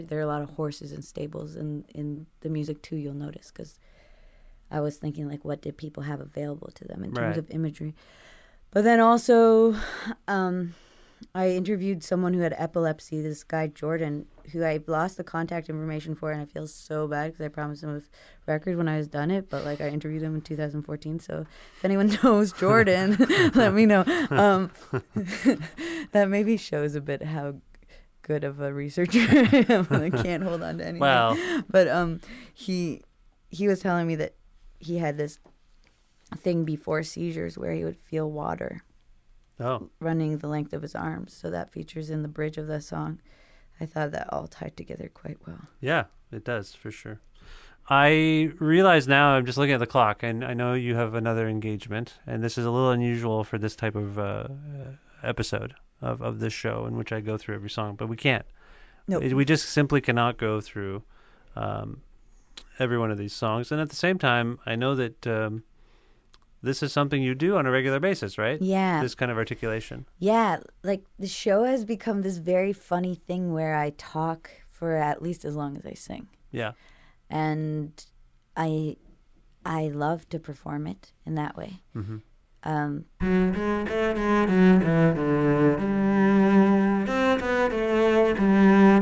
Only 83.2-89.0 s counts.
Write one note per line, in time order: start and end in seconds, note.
83.21 83.53 F#3
83.53 83.86 G#3
83.88 84.15 A3
84.15 84.48 G#3
84.48 84.80 F#3
84.83 85.15 E3
85.15 85.78 D3
85.78 87.07 G3
87.07 87.39 C4
87.39 87.70 B3
87.70 88.35 A3
88.38 89.01 G3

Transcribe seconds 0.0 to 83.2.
There are a lot of horses and stables in, in the music too, you'll notice, because I was thinking, like, what did people have available to them in terms Right. of imagery? But then also, um, I interviewed someone who had epilepsy, this guy Jordan, who I lost the contact information for, and I feel so bad because I promised him a record when I was done it. But like I interviewed him in 2014, so if anyone knows Jordan, let me know. Um, that maybe shows a bit how good of a researcher I can't hold on to anything. Well. but um, he he was telling me that he had this thing before seizures where he would feel water Oh, running the length of his arms. So that features in the bridge of the song. I thought that all tied together quite well. Yeah, it does for sure. I realize now I'm just looking at the clock, and I know you have another engagement, and this is a little unusual for this type of uh, uh, episode of, of this show in which I go through every song, but we can't. Nope. We just simply cannot go through um, every one of these songs, and at the same time, I know that um, this is something you do on a regular basis, right? Yeah. This kind of articulation. Yeah, like the show has become this very funny thing where I talk for at least as long as I sing. Yeah. And I I love to perform it in that way. Mhm. Um,